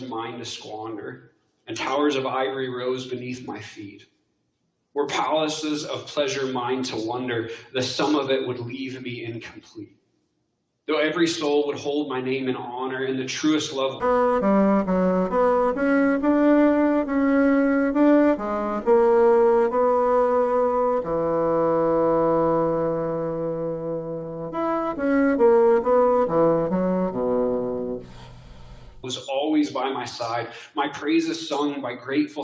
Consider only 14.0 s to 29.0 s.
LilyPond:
\new Staff \with { instrumentName = "bassoon" } { \time 4/4 \tempo 4 = 137 b4 g4 fis4 b4 | cis'4 d'2 cis'4~ | cis'4 d'4 gis4 ais4~ | ais4 b2. |
e1~ | e1 | e'4 cis'4 ais4 b4 | e4 fis4 b,2 | }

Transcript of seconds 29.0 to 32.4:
was always by my side, my praises sung by grateful